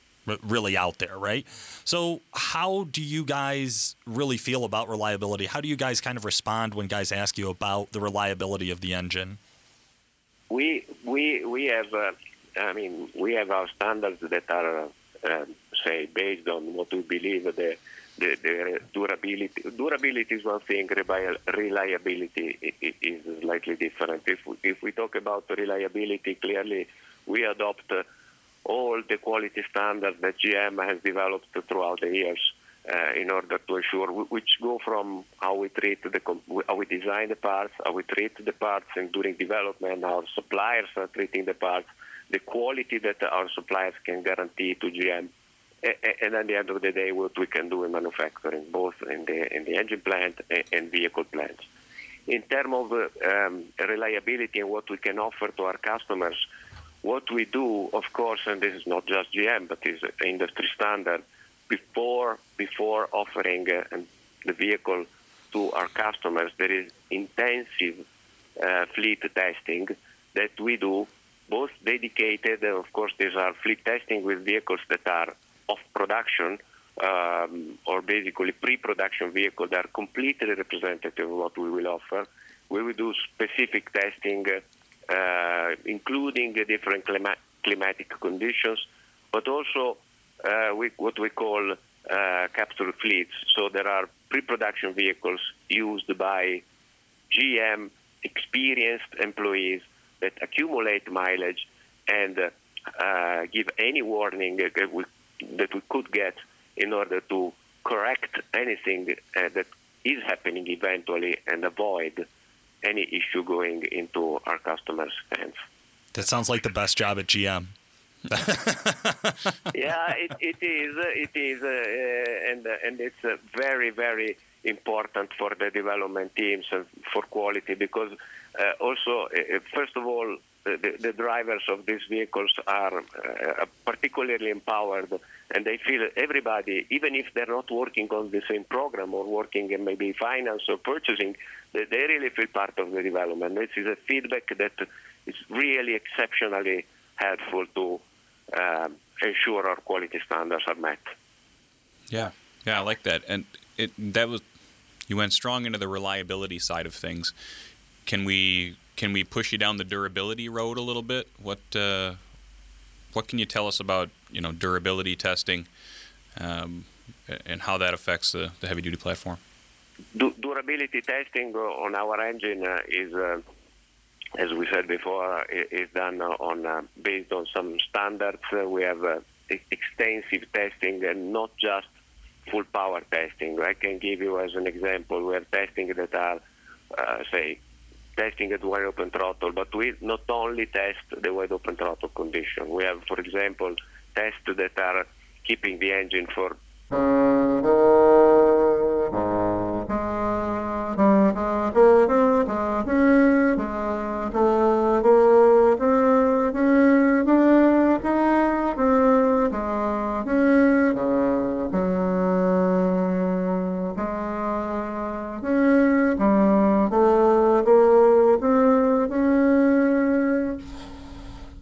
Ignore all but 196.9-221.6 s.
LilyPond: \new Staff \with { instrumentName = "bassoon" } { \time 4/4 \tempo 4 = 81 cis4 dis2 gis,4 | gis4. g8 gis8 ais8 c'8 gis8 | cis'4 gis4 a4 ais4 | c'4 cis'4 d'4 dis'4 |
c'4 gis4 cis'4 cis4 | fis2. gis4~ | gis4 cis'4 g4 a4 | ais4 c'4 cis'2 | }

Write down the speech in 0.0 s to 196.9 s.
really out there, right? So, how do you guys really feel about reliability? How do you guys kind of respond when guys ask you about the reliability of the engine? We we we have, uh, I mean, we have our standards that are, uh, say, based on what we believe the the, the durability. Durability is one thing. Reliability is slightly different. If we, if we talk about reliability, clearly we adopt. Uh, all the quality standards that GM has developed throughout the years uh, in order to ensure, which go from how we treat the, how we design the parts, how we treat the parts, and during development, our suppliers are treating the parts, the quality that our suppliers can guarantee to GM, and at the end of the day, what we can do in manufacturing, both in the in the engine plant and vehicle plants. In terms of um, reliability and what we can offer to our customers, what we do, of course, and this is not just GM, but is industry standard, before before offering uh, the vehicle to our customers, there is intensive uh, fleet testing that we do, both dedicated, and of course, these are fleet testing with vehicles that are off production um, or basically pre-production vehicles that are completely representative of what we will offer. We will do specific testing uh, including different clima- climatic conditions, but also uh, we, what we call uh, capture fleets. So there are pre-production vehicles used by GM experienced employees that accumulate mileage and uh, give any warning that we, that we could get in order to correct anything uh, that is happening eventually and avoid any issue going into our customers' hands. That sounds like the best job at GM. yeah, it, it is. It is, uh, and uh, and it's uh, very very important for the development teams and for quality because uh, also uh, first of all the, the, drivers of these vehicles are uh, particularly empowered and they feel everybody, even if they're not working on the same program or working in maybe finance or purchasing, they, they really feel part of the development. This is a feedback that is really exceptionally helpful to um, ensure our quality standards are met. Yeah, yeah, I like that. And it that was you went strong into the reliability side of things. Can we can we push you down the durability road a little bit? What uh, what can you tell us about you know durability testing um, and how that affects the, the heavy duty platform? Du- durability testing on our engine uh, is, uh, as we said before, is done on uh, based on some standards. Uh, we have uh, extensive testing and not just full power testing. I can give you as an example. We have testing that are, say, testing at wide open throttle, but we not only test the wide open throttle condition. We have, for example, tests that are keeping the engine for